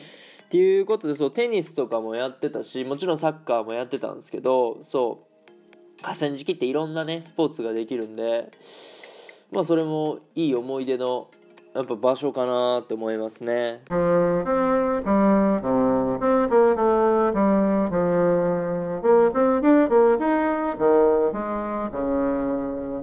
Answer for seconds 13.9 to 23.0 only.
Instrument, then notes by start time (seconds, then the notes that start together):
bassoon
13.90 F3
14.44 C4
15.05 G3
15.61 C3
16.19 C4
16.49 A#3
16.75 A3
17.33 G3
17.90 F3
19.01 A#3
19.33 C4
19.61 D4
19.89 A#3
20.19 D#4
20.78 D#3
21.32 G#3
21.91 C#3